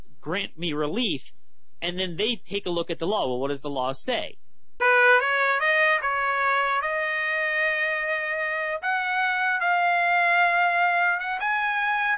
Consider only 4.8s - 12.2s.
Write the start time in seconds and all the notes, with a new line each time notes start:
4.80 B4
5.20 C#5
5.59 D#5
6.01 C#5
6.81 D#5
8.81 F#5
9.60 F5
11.19 F#5
11.39 G#5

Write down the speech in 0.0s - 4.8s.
grant me relief, and then they take a look at the law. Well, what does the law say?